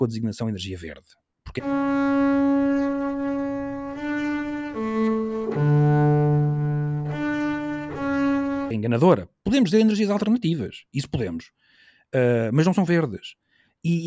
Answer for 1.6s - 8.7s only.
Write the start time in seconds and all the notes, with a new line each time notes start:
1.60 C#4
3.95 D4
4.74 A3
5.55 D3
7.11 D4
7.94 C#4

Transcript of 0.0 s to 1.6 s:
a designação energia verde. Porque